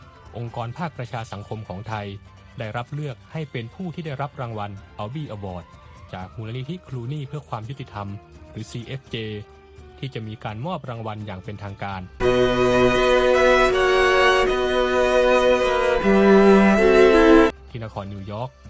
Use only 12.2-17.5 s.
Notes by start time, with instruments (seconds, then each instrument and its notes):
12.20 cello B2, viola F#4, violin B4 D#5
12.95 cello B3
13.33 violin E5
13.68 cello A#3, violin C#5 F#5
14.46 cello B3, violin B4 D#5
15.62 cello A#3
16.01 cello G3, viola G4, violin E5
16.75 cello C4, viola F#4, violin A4
17.12 viola E4